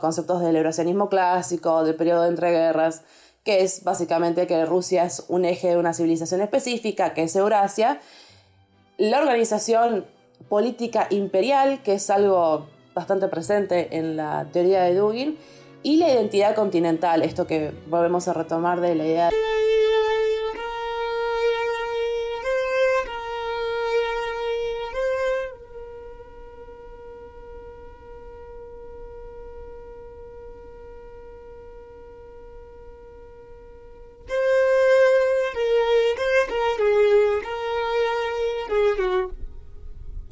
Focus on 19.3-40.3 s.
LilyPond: \new Staff \with { instrumentName = "violin" } { \time 4/4 \tempo 4 = 96 a'2 ais'2~ | ais'4 c''4 ais'2~ | ais'4 c''4 ais'2~ | ais'1~ |
ais'1~ | ais'1 | c''2 ais'4 c''8 ais'8 | gis'4 ais'2 gis'8 fis'8 | }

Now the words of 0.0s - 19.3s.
conceptos del eurasianismo clásico, del periodo de entreguerras, que es básicamente que Rusia es un eje de una civilización específica, que es Eurasia, la organización política imperial, que es algo bastante presente en la teoría de Dugin, y la identidad continental, esto que volvemos a retomar de la idea